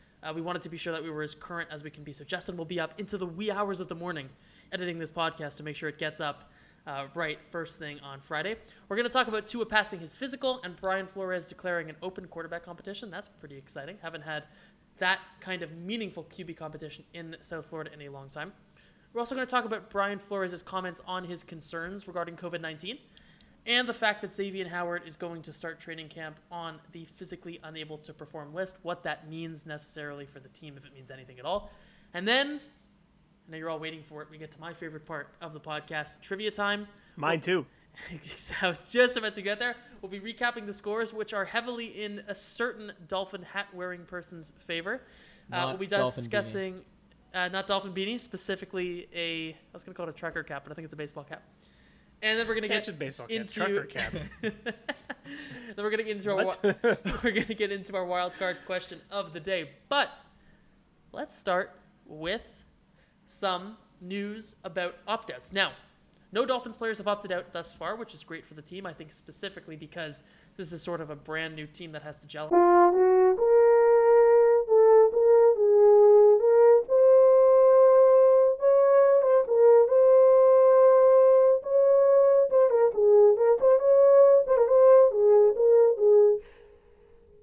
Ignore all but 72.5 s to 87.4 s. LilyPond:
\new Staff \with { instrumentName = "horn" } { \time 4/4 \tempo 4 = 138 f'4 fis'4 ais'2~ | ais'4 a'4 ais'4 gis'4~ | gis'4 ais'4 c''2~ | c''2 cis''4. c''8 |
ais'4 c''2.~ | c''4 cis''2 c''8 ais'8 | gis'4 ais'8 c''8 cis''4. c''16 ais'16 | c''4 gis'4 ais'4 gis'4 | }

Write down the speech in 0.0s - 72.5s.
uh, we wanted to be sure that we were as current as we can be. So Justin will be up into the wee hours of the morning editing this podcast to make sure it gets up uh, right first thing on Friday. We're going to talk about Tua passing his physical and Brian Flores declaring an open quarterback competition. That's pretty exciting. Haven't had that kind of meaningful QB competition in South Florida in a long time. We're also going to talk about Brian Flores' comments on his concerns regarding COVID 19 and the fact that Xavier Howard is going to start training camp on the physically unable to perform list, what that means necessarily for the team, if it means anything at all. And then, I know you're all waiting for it, we get to my favorite part of the podcast trivia time. Mine too. I was just about to get there. We'll be recapping the scores, which are heavily in a certain dolphin hat wearing person's favor. Uh, we'll be discussing, uh, not dolphin beanie, specifically a, I was going to call it a trucker cap, but I think it's a baseball cap. And then we're going to get a baseball cap, trucker cap. then we're gonna get into our we're gonna get into our wild card question of the day. But let's start with some news about opt-outs. Now, no Dolphins players have opted out thus far, which is great for the team. I think specifically because this is sort of a brand new team that has to gel.